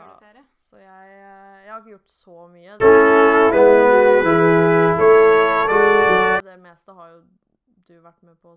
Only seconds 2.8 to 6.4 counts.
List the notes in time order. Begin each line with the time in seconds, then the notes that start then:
2.80 A3 C#4 E4 A4
3.51 G#3 B3 B4
3.88 F#4
4.22 E3 E4 G#4
4.96 A3 A4 C#5
5.68 G#3 F#4 D5
6.07 F#3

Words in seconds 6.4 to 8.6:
Det meste har jo du vært med på.